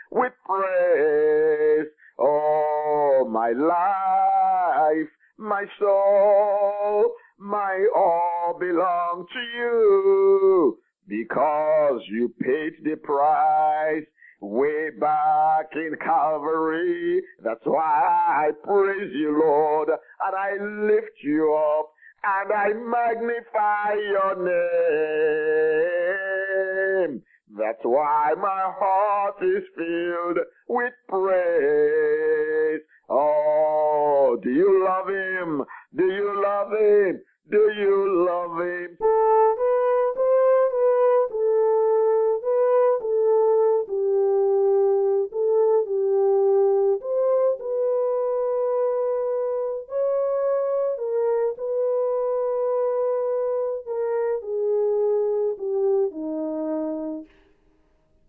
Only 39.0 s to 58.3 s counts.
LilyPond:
\new Staff \with { instrumentName = "horn" } { \time 4/4 \tempo 4 = 105 a'4 b'4 c''4 b'4 | a'2 b'4 a'4~ | a'8 g'2~ g'8 a'4 | g'2 c''4 b'4~ |
b'2. cis''4~ | cis''4 ais'4 b'2~ | b'2 ais'4 gis'4~ | gis'4 g'4 dis'2 | }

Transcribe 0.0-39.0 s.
with praise. Oh, my life, my soul, my all belong to you because you paid the price way back in Calvary. That's why I praise you, Lord, and I lift you up and I magnify your name. That's why my heart is filled with praise. Oh, do you love him? Do you love him? Do you love him